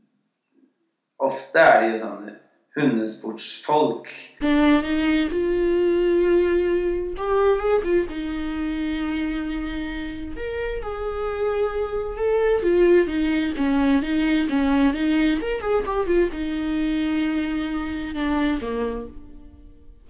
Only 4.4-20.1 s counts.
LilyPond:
\new Staff \with { instrumentName = "viola" } { \time 4/4 \tempo 4 = 131 d'4 dis'4 f'2~ | f'2 g'4 gis'8 f'8 | dis'1~ | dis'4 ais'4 gis'2~ |
gis'4 a'4 f'4 dis'4 | cis'4 dis'4 cis'4 dis'4 | ais'8 gis'8 g'8 f'8 dis'2~ | dis'2 d'4 ais4 | }